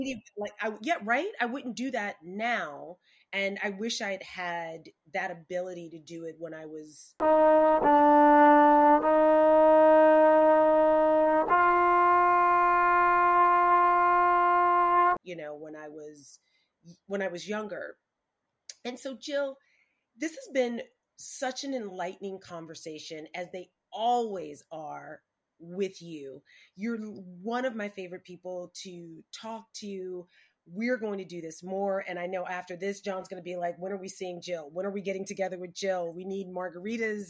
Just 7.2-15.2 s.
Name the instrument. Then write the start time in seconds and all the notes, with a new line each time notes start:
trombone
7.20 D#4
7.83 D4
9.01 D#4
11.49 F4